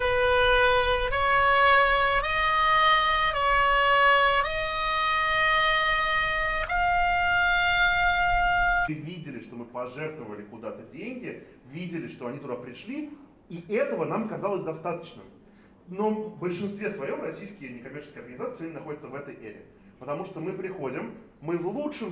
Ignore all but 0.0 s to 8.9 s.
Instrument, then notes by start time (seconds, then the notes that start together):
oboe
0.00 B4
1.11 C#5
2.22 D#5
3.33 C#5
4.43 D#5
6.68 F5